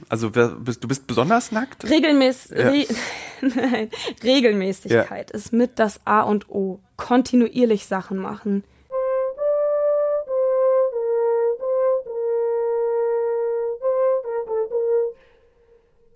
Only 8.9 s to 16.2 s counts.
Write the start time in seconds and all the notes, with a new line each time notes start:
8.90 C5
9.37 D5
10.27 C5
10.92 A#4
11.59 C5
12.06 A#4
13.80 C5
14.24 A#4
14.47 A4
14.71 A#4